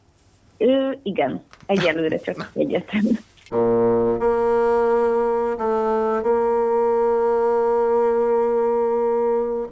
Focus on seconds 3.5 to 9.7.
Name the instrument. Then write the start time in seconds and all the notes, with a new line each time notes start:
bassoon
3.51 A#2
4.19 A#3
5.58 A3
6.22 A#3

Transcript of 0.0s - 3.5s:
Ő, igen, egyelőre csak egyetem.